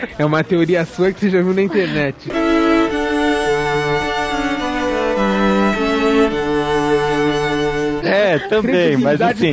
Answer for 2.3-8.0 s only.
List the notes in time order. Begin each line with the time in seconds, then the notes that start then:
2.30 C#4 E4 A4 E5
2.90 D4 F#5
3.46 D3
4.03 D4
4.31 C#4
4.59 B3 B4
4.89 A3
5.15 G3 E5
5.73 A3 C#4 A4
6.28 D3 D4 F#5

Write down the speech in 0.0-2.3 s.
É uma teoria sua que você já viu na internet.